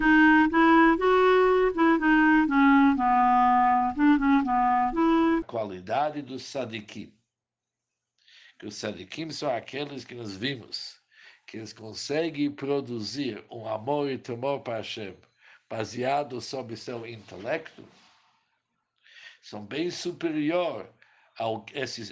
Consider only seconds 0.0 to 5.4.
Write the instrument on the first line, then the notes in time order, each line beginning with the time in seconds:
clarinet
0.00 D#4
0.50 E4
0.97 F#4
1.75 E4
1.98 D#4
2.47 C#4
2.96 B3
3.95 D4
4.18 C#4
4.43 B3
4.92 E4